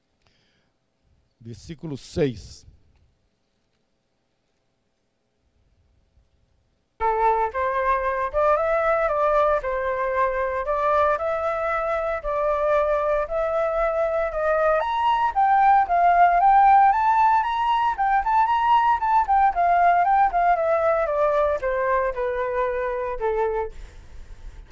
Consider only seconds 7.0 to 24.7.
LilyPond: \new Staff \with { instrumentName = "flute" } { \time 4/4 \tempo 4 = 115 a'4 c''4. d''8 e''4 | d''4 c''2 d''4 | e''2 d''2 | e''2 dis''4 ais''4 |
g''4 f''4 g''4 a''4 | ais''4 g''8 a''8 ais''4 a''8 g''8 | f''4 g''8 f''8 e''4 d''4 | c''4 b'2 a'4 | }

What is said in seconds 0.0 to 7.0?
Versículo 6.